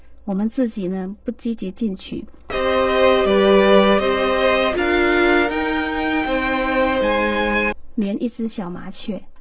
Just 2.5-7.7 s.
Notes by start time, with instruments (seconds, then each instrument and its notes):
2.50 cello C4, viola G4, violin C5 D#5
3.24 cello G3, violin B4 D5
3.98 cello C4, violin C5 D#5
4.72 cello D4, viola F4, violin A#4 F5
5.49 cello D#4, viola D#4, violin G5
6.25 cello C4, violin C5
7.00 cello G#3, violin G#5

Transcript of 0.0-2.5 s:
我们自己呢，不积极进取，